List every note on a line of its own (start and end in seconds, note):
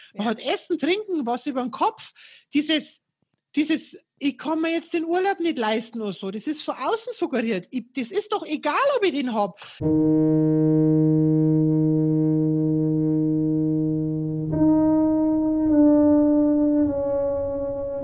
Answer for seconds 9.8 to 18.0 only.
9.81 14.51 D#3
14.52 15.69 D#4
15.69 16.85 D4
16.85 18.02 C#4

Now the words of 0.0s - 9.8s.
Man ja. hat Essen, Trinken, was über den Kopf. Dieses, dieses, ich kann mir jetzt den Urlaub nicht leisten oder so, das ist von außen suggeriert. Ich, das ist doch egal, ob ich den habe.